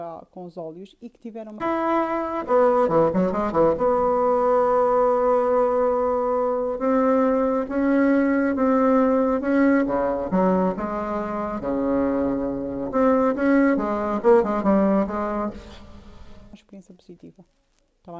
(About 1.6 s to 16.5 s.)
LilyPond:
\new Staff \with { instrumentName = "bassoon" } { \time 4/4 \tempo 4 = 138 e'2 b4 e8 fis8 | gis8 e8 b2.~ | b1 | c'2 cis'2 |
c'2 cis'4 cis4 | fis4 gis2 cis4~ | cis2 c'4 cis'4 | gis4 ais8 gis8 g4 gis4 | }